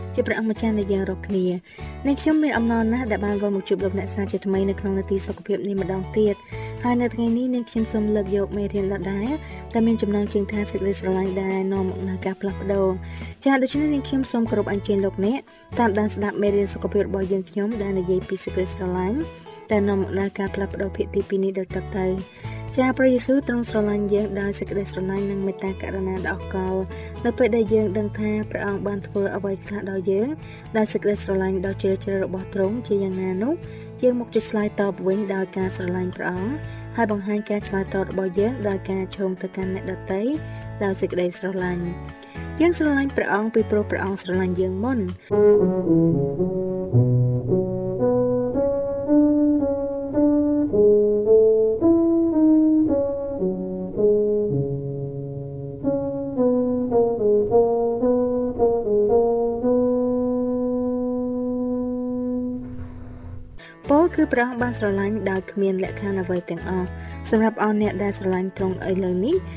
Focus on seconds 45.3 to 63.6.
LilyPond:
\new Staff \with { instrumentName = "tuba" } { \time 4/4 \tempo 4 = 111 gis8 fis8 e8 cis8 fis4 b,4 | fis4 b4 cis'4 d'4 | cis'4 d'4 gis4 a4 | e'4 dis'4 cis'4 fis4 |
gis4 cis2~ cis8 cis'8~ | cis'8 b4 ais8 gis8 ais4 b8~ | b8 ais8 gis8 ais4 b4.~ | b1 | }